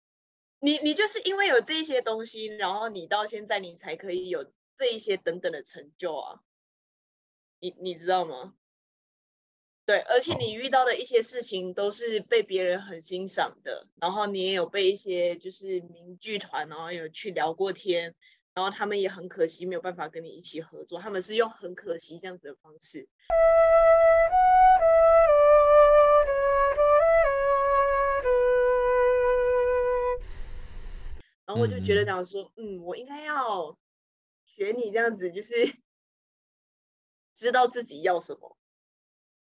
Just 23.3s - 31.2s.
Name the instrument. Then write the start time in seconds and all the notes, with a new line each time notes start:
flute
23.30 E5
24.29 F#5
24.79 E5
25.26 D5
26.25 C#5
26.76 D5
26.99 E5
27.23 C#5
28.23 B4